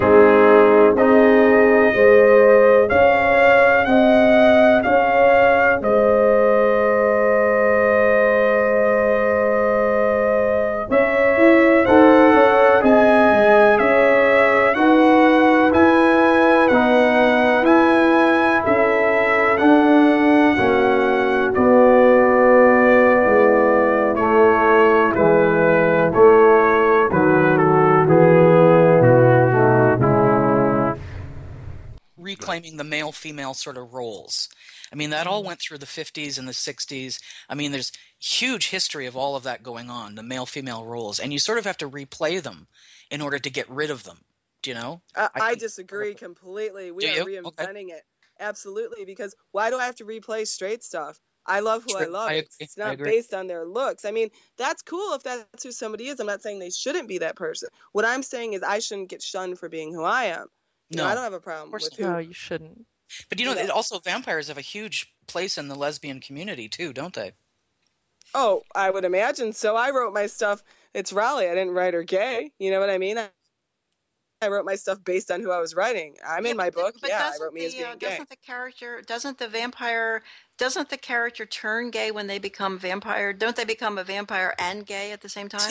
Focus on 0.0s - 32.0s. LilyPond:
<<
  \new Staff \with { instrumentName = "trumpet" } { \time 4/4 \tempo 4 = 62 gis'4 dis''2 f''4 | fis''4 f''4 dis''2~ | dis''2.~ dis''16 e''8.~ | e''16 fis''4 gis''4 e''4 fis''8.~ |
fis''16 gis''4 fis''4 gis''4 e''8.~ | e''16 fis''2 d''4.~ d''16~ | d''4 cis''4 b'4 cis''4 | b'8 a'8 gis'4 fis'4 e'4 | }
  \new Staff \with { instrumentName = "horn" } { \time 4/4 dis'4 gis'4 c''4 cis''4 | dis''4 cis''4 c''2~ | c''2.~ c''16 cis''8.~ | cis''16 c''8 cis''8 dis''4 cis''4 b'8.~ |
b'2.~ b'16 a'8.~ | a'4~ a'16 fis'2~ fis'8. | e'1 | fis'4. e'4 dis'8 cis'4 | }
  \new Staff \with { instrumentName = "trombone" } { \time 4/4 c'4 dis'4 gis'2~ | gis'1~ | gis'1~ | gis'16 a'4 gis'2 fis'8.~ |
fis'16 e'4 dis'4 e'4.~ e'16~ | e'16 d'4 cis'4 b4.~ b16~ | b4 a4 e4 a4 | fis4 b4. a8 gis4 | }
  \new Staff \with { instrumentName = "tuba" } { \time 4/4 gis4 c'4 gis4 cis'4 | c'4 cis'4 gis2~ | gis2.~ gis16 cis'8 e'16~ | e'16 dis'8 cis'8 c'8 gis8 cis'4 dis'8.~ |
dis'16 e'4 b4 e'4 cis'8.~ | cis'16 d'4 ais4 b4.~ b16 | gis4 a4 gis4 a4 | dis4 e4 b,4 cis4 | }
>>